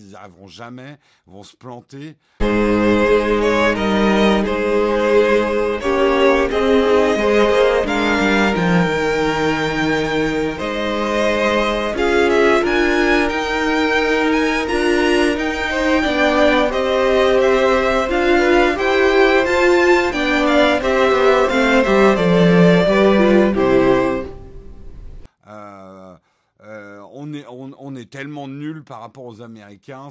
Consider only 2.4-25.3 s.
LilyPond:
<<
  \new Staff \with { instrumentName = "violin" } { \time 4/4 \tempo 4 = 88 c''4. cis''8 dis''4 c''4~ | c''4 cis''4 dis''2 | f''4 g''2. | dis''2 f''8 e''8 gis''4 |
g''4. gis''8 ais''4 g''4~ | g''4 dis''4 e''4 f''4 | g''4 a''4 g''8 f''8 e''4 | f''8 e''8 d''2 c''4 | }
  \new Staff \with { instrumentName = "violin" } { \time 4/4 gis'2 ais'4 gis'4~ | gis'4 g'4 gis'4 c''4 | ais'1 | c''2 gis'4 ais'4~ |
ais'2.~ ais'8 c''8 | d''4 c''2~ c''8 b'8 | c''2 d''4 c''4~ | c''2 b'4 g'4 | }
  \new Staff \with { instrumentName = "viola" } { \time 4/4 dis'1~ | dis'4 cis'4 c'8 dis'8 gis'4 | d'4 dis'2.~ | dis'2 f'2 |
dis'2 f'4 dis'4 | d'4 g'2 f'4 | g'4 f'4 d'4 g'4 | c'8 g'8 a'4 g'8 f'8 e'4 | }
  \new Staff \with { instrumentName = "cello" } { \time 4/4 gis,4 gis4 g4 gis4~ | gis4 ais4 c'4 gis8 ais8 | gis8 g8 f8 dis2~ dis8 | gis2 cis'4 d'4 |
dis'2 d'4 dis'4 | b4 c'2 d'4 | e'4 f'4 b4 c'8 b8 | a8 g8 f4 g4 c4 | }
>>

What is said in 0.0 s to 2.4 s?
Ils n'y arriveront jamais. Vont se planter.